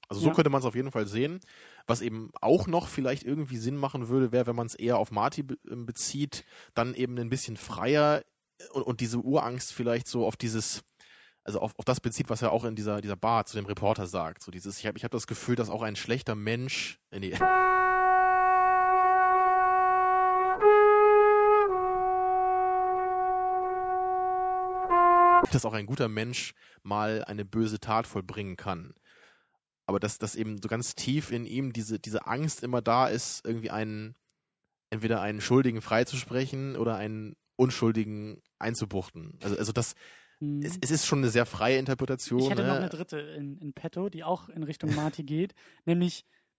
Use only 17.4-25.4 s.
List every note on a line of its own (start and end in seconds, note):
17.40 20.59 F#4
20.61 21.68 G#4
21.68 24.89 F#4
24.89 25.43 F4